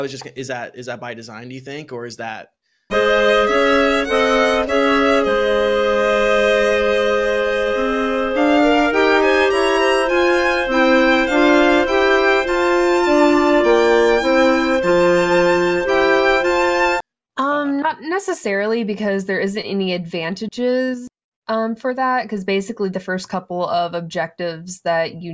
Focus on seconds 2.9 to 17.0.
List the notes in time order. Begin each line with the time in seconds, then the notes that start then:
2.90 G#3 G#4 C5 D#5
3.46 C#4 C#5 E5
4.04 C4 A4 D#5 F#5
4.67 C#4 G#4 C#5 E5
5.23 G#3 C5 D#5
7.74 C4
8.34 D4 F5
8.62 A#4
8.91 D#4 G4 G5
9.22 C5 G#5
9.50 E4 C#5 A#5
9.80 C5
10.06 F4 G#5
10.67 C4 E4 G5
11.27 D4 F4 F5
11.85 E4 G4 G5
12.44 F4 A5
13.06 D4 D5
13.63 A#3 G5
14.19 C4 E4 C5
14.82 F3 F4 A5
15.84 E4 G4 G5
16.40 F4 A5